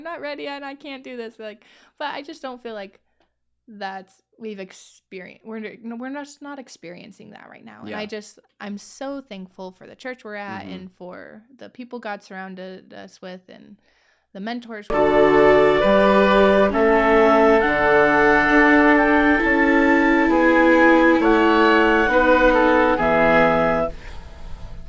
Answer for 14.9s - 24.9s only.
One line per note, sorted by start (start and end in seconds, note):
14.90 15.81 D3
14.90 15.83 F#4
14.90 15.80 A4
14.90 16.69 D5
15.80 16.72 G3
15.80 16.69 G4
15.80 16.69 B4
16.69 17.63 A3
16.69 17.59 C#4
16.69 20.29 A4
16.69 17.60 E5
17.60 18.49 D3
17.60 19.38 D4
17.60 18.94 F#5
18.49 19.39 D4
18.96 19.41 G5
19.38 20.28 C#4
19.38 22.07 E4
19.38 20.31 A5
20.28 21.18 B3
20.28 21.19 G#4
20.28 21.20 G#5
21.19 22.07 A3
21.19 22.10 C#5
21.19 22.99 F#5
22.07 22.97 B3
22.07 22.97 D#4
22.07 22.53 B4
22.53 22.97 A4
22.97 23.87 E3
22.97 23.87 B3
22.97 23.86 G#4
22.97 23.89 E5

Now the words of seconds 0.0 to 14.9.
not ready, and I can't do this. Like, but I just don't feel like that's we've experienced. We're no, we're just not experiencing that right now. And I just I'm so thankful for the church we're at Mhm. and for the people God surrounded us with and the mentors